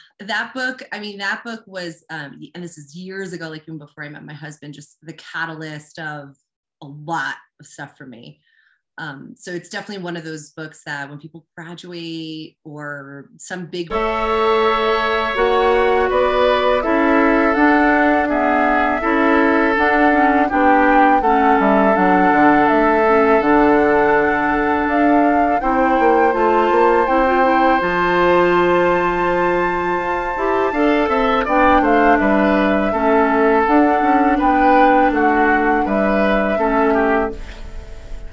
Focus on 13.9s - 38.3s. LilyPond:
<<
  \new Staff \with { instrumentName = "flute" } { \time 4/4 \tempo 4 = 82 e''2 fis''4 d''4 | e''4 fis''4 e''2 | fis''4 g''4 fis''8 e''8 fis''4 | e''4 fis''2 f''4 |
g''4 a''4 g''4 a''4~ | a''1 | g''8 f''8 e''2 fis''4 | g''4 fis''4 e''2 | }
  \new Staff \with { instrumentName = "oboe" } { \time 4/4 cis''2. b'4 | a'2 gis'4 a'4~ | a'4 g'4 a'2~ | a'1 |
c''1~ | c''2. f''8 e''8 | d''8 c''8 b'4 a'2 | b'4 fis'4 b'4 a'8 g'8 | }
  \new Staff \with { instrumentName = "clarinet" } { \time 4/4 a'2 fis'2 | e'4 d'4 b4 e'4 | d'8 cis'8 d'4 cis'4 d'4~ | d'8 cis'8 d'2. |
e'4 f'4 e'16 f'16 e'8 f'4~ | f'2~ f'8 g'8 a'4 | d'2 cis'4 d'4~ | d'2. cis'4 | }
  \new Staff \with { instrumentName = "bassoon" } { \time 4/4 a2 ais4 b4 | cis'4 d'2 cis'4 | d'4 b4 a8 g8 fis8 d8 | a4 d2 d'4 |
c'8 ais8 a8 ais8 c'4 f4~ | f2 f'8 e'8 d'8 c'8 | b8 a8 g4 a4 d'8 cis'8 | b4 a4 g4 a4 | }
>>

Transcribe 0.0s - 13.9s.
that book, I mean, that book was, um, and this is years ago, like even before I met my husband, just the catalyst of a lot of stuff for me. Um, so it's definitely one of those books that when people graduate or some big